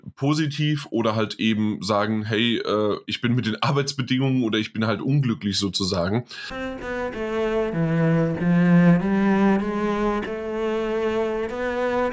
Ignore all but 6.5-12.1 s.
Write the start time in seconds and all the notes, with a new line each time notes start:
6.50 C4
6.81 B3
7.14 A3
7.72 E3
8.40 F3
9.00 G3
9.60 G#3
10.25 A3
11.49 B3